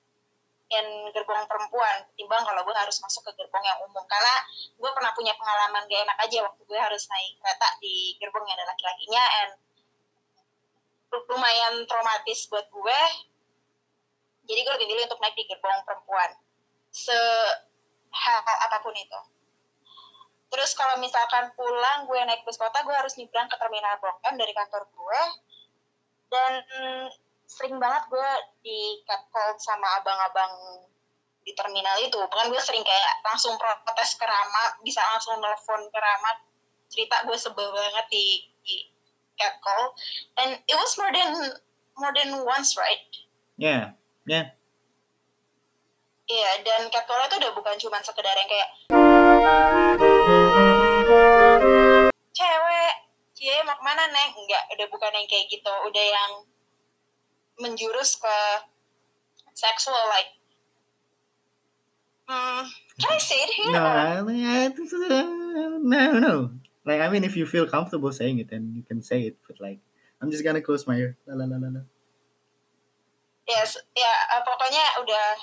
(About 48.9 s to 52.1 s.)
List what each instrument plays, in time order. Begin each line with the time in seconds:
48.90 bassoon D4, clarinet F4, oboe A#4, flute F5
49.42 clarinet D#4, bassoon D#4, flute G5
49.67 clarinet F4, flute G#5
49.97 bassoon D#3, clarinet G4, oboe D#5, flute A#5
50.22 bassoon F3, clarinet G#4
50.50 bassoon G3, clarinet A#4
50.76 bassoon G#3
51.05 bassoon A#3, oboe D5, flute F5
51.35 clarinet G#4
51.59 bassoon C4, clarinet G4, oboe C5, flute D#5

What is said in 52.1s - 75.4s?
cewek, cie mau ke mana neng? Enggak, udah bukan yang kayak gitu, udah yang menjurus ke sexual like. Hmm, can I say it here? No, I, I, no, no. Like I mean, if you feel comfortable saying it, then you can say it. But like, I'm just gonna close my ear. La la la la la. Yes, ya eh, pokoknya udah